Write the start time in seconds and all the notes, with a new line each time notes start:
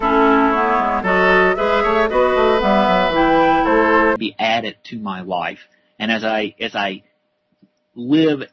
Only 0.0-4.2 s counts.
0.00 A3 C#4 E4 A4
0.51 B3 C#5
0.78 G#3
1.02 F#3 F#4 A4 D#5
1.55 G#3 G#4 B4 E5
1.83 A3 C#5
2.08 B3 F#4 B4 D#5
2.35 A3
2.58 G3 B3 E5
2.88 F#3
3.08 E3 E4 G5
3.64 A3 A4 C5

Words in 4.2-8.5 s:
be added to my life. And as I as I live